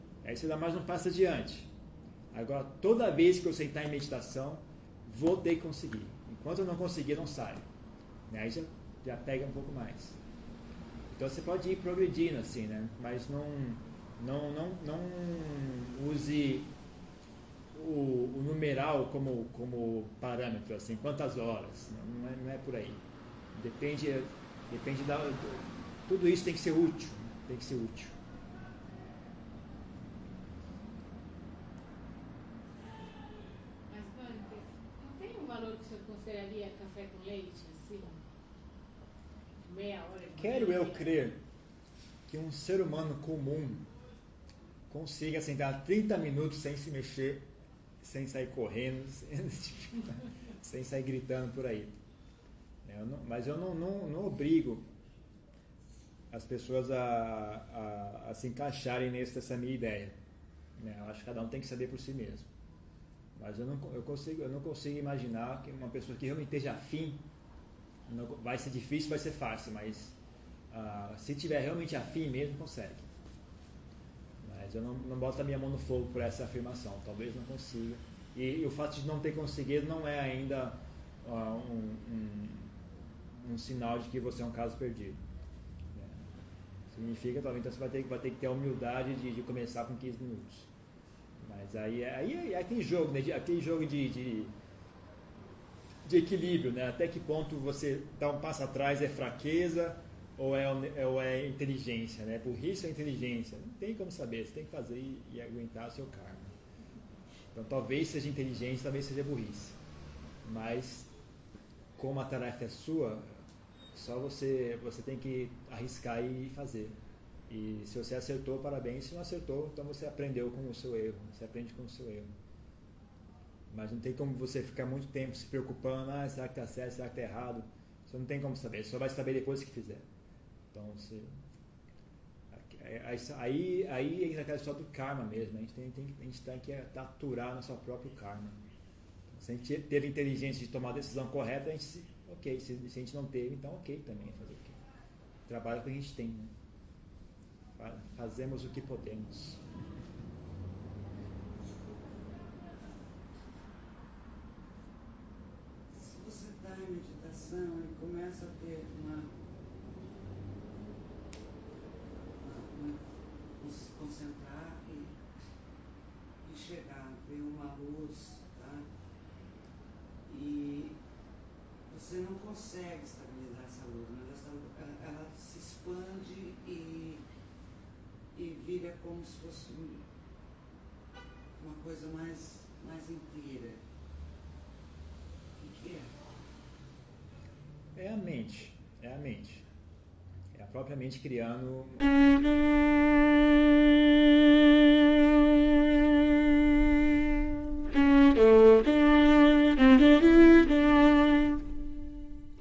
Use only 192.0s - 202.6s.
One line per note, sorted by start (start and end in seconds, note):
192.00 192.42 C#4
192.42 197.91 D4
197.94 198.36 C#4
198.36 198.82 A3
198.86 199.77 D4
199.77 199.99 C4
199.99 200.21 D4
200.21 200.67 E4
200.67 201.59 D4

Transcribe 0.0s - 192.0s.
Aí você dá mais um passo adiante. Agora, toda vez que eu sentar em meditação, vou ter que conseguir. Enquanto eu não conseguir, não saio. Aí já, já pega um pouco mais. Então você pode ir progredindo assim, né? Mas não, não, não, não use numeral como, como parâmetro, assim, quantas horas, não é, não é por aí. Depende, depende da. Tudo isso tem que ser útil, tem que ser útil. Mas, não tem valor que o senhor consideraria café com leite, assim? Meia hora de Quero eu crer que um ser humano comum consiga sentar 30 minutos sem se mexer, sem sair correndo, sem, sem sair gritando por aí. Eu não- mas eu não, não, não obrigo as pessoas a, a, a se encaixarem nessa essa minha ideia. né? Eu acho que cada um tem que saber por si mesmo. Mas eu não, eu consigo, eu não consigo imaginar que uma pessoa que realmente esteja afim, não- vai ser difícil, vai ser fácil, mas ah, se tiver realmente afim mesmo, consegue. Mas eu não, não boto a minha mão no fogo por essa afirmação, talvez não consiga. E, e o fato de não ter conseguido não é ainda ah, um, um, um sinal de que você é um caso perdido. né? Significa, talvez, então você vai ter, vai ter que ter a humildade de, de começar com 15 minutos. Mas aí, é- aí é aquele jogo, né? aquele jogo de, de, de equilíbrio, né? Até que ponto você dá um passo atrás é fraqueza ou é, é- ou é inteligência, né? Burrice ou inteligência? Não tem como saber, você tem que fazer e, e aguentar o seu karma. Então talvez seja inteligência, talvez seja burrice. Mas como a tarefa é sua, só você, você tem que arriscar e fazer. E se você acertou, parabéns. Se não acertou, então você aprendeu com o seu erro. Você aprende com o seu erro. Mas não tem como você ficar muito tempo se preocupando, ah, será que está certo, será que está errado? Você não tem como saber, só vai saber depois que fizer. Então você. Aí, aí entra aquela história do karma mesmo. A gente tem, tem, a gente tem que aturar nosso próprio karma. Se a gente teve inteligência de tomar a decisão correta, a gente se, ok. Se, se a gente não teve, então ok também fazer o quê? Trabalha com que a gente tem. Né? Fa- Fazemos o que podemos. Se você está em meditação e começa a ter uma, concentrar e, e chegar, ver uma luz, tá? E você não consegue estabilizar essa luz, mas essa, ela, ela se expande e, e vira como se fosse um- uma coisa mais, mais inteira. O que é? É a mente. É a mente. É a própria mente criando.